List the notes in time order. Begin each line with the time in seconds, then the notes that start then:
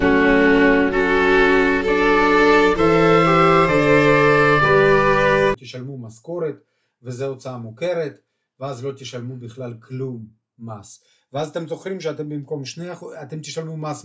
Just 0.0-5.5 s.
0.00 F#3 A3 C#4 F#4
0.91 C#4 F#4 A4
1.82 A4 D5
1.89 D4
2.75 E3 A4 C5 E5
3.25 G4
3.67 D3 A4 D5
4.60 G3 G4 B4